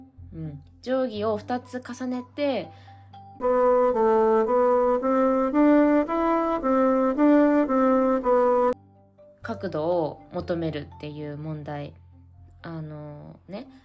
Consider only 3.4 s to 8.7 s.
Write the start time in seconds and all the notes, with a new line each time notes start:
3.40 B3
3.93 A3
4.45 B3
5.01 C4
5.52 D4
6.07 E4
6.61 C4
7.15 D4
7.67 C4
8.23 B3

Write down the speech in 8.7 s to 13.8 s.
角度を求めるっていう問題。あのね。